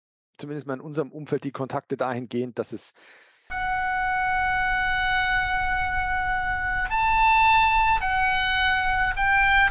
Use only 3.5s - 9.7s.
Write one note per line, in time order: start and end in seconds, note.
3.50 6.90 F#5
6.90 8.00 A5
8.00 9.13 F#5
9.16 9.70 G5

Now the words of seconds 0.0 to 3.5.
zumindest mal in unserem Umfeld, die Kontakte dahingehend, dass es